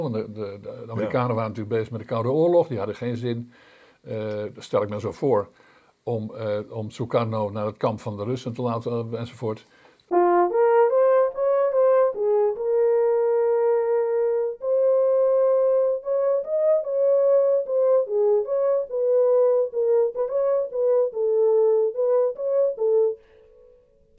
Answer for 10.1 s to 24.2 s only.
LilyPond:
\new Staff \with { instrumentName = "horn" } { \time 4/4 \tempo 4 = 147 f'4 ais'4 c''4 cis''4 | c''4 gis'4 ais'2~ | ais'2. c''4~ | c''2~ c''8 cis''4 dis''8~ |
dis''8 cis''2 c''4 gis'8~ | gis'8 cis''4 b'2 ais'8~ | ais'8 b'8 cis''4 b'4 a'4~ | a'4 b'4 cis''4 a'4 | }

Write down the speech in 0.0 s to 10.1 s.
Want de, de, de Amerikanen waren natuurlijk bezig met de Koude Oorlog. Die hadden geen zin, eh, stel ik me zo voor, om, eh, om Sukarno naar het kamp van de Russen te laten eh, enzovoort.